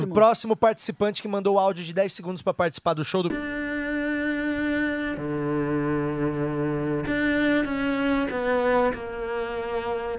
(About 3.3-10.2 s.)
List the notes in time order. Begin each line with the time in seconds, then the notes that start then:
3.30 D4
5.17 D3
7.06 D4
7.65 C#4
8.30 B3
8.93 A#3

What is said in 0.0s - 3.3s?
O próximo participante que mandou o áudio de 10 segundos pra participar do show do